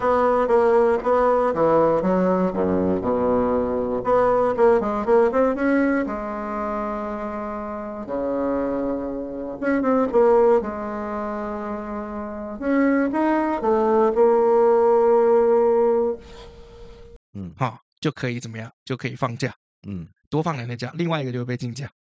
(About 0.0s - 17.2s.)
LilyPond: \new Staff \with { instrumentName = "bassoon" } { \time 4/4 \tempo 4 = 119 b4 ais4 b4 e4 | fis4 fis,4 b,2 | b4 ais8 gis8 ais8 c'8 cis'4 | gis1 |
cis2. cis'8 c'8 | ais4 gis2.~ | gis4 cis'4 dis'4 a4 | ais1 | }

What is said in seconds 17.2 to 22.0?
嗯，好，就可以怎么样？就可以放假。嗯，多放两天假，另外一个就会被禁驾。